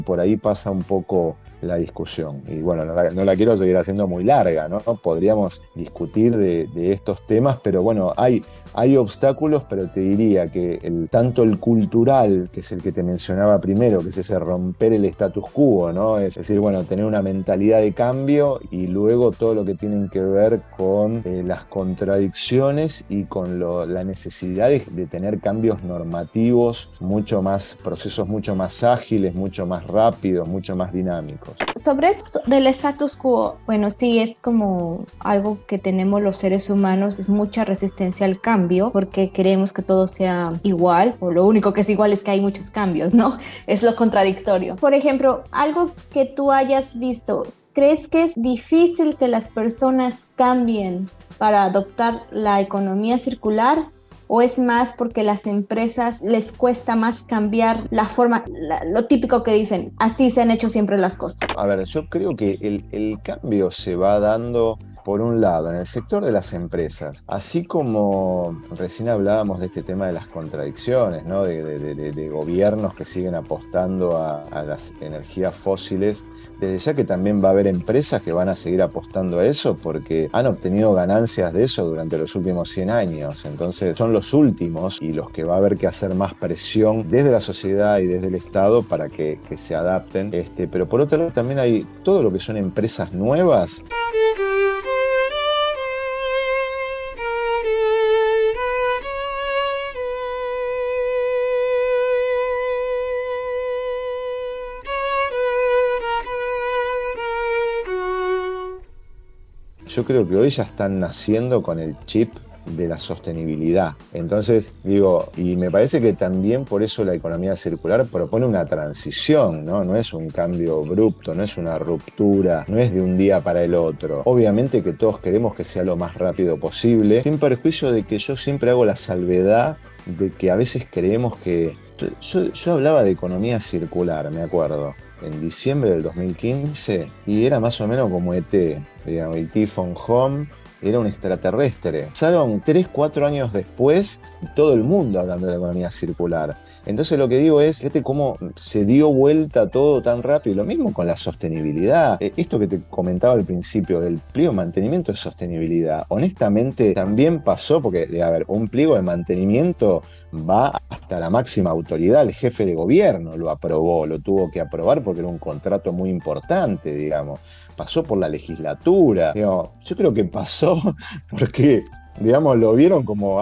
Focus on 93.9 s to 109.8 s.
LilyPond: \new Staff \with { instrumentName = "violin" } { \time 4/4 \tempo 4 = 129 ais'8 a'8 g'4 c''4 d''4 | c''2. ais'4 | a'2 b'4 cis''4~ | cis''4 b'2.~ |
b'1~ | b'2.~ b'8 cis''8~ | cis''8 b'4. ais'8 b'4.~ | b'8 ais'4. fis'2 | }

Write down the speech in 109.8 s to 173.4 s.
Yo creo que hoy ya están naciendo con el chip de la sostenibilidad. Entonces, digo, y me parece que también por eso la economía circular propone una transición, ¿no? No es un cambio abrupto, no es una ruptura, no es de un día para el otro. Obviamente que todos queremos que sea lo más rápido posible, sin perjuicio de que yo siempre hago la salvedad de que a veces creemos que... Yo, yo hablaba de economía circular, me acuerdo en diciembre del 2015 y era más o menos como ET, digamos, ET from Home era un extraterrestre. Pasaron 3, 4 años después y todo el mundo hablando de la economía circular. Entonces lo que digo es, fíjate cómo se dio vuelta todo tan rápido. Lo mismo con la sostenibilidad. Eh, esto que te comentaba al principio del pliego de mantenimiento de sostenibilidad, honestamente también pasó porque, a ver, un pliego de mantenimiento va hasta la máxima autoridad, el jefe de gobierno lo aprobó, lo tuvo que aprobar porque era un contrato muy importante, digamos pasó por la legislatura. yo creo que pasó porque digamos, lo vieron como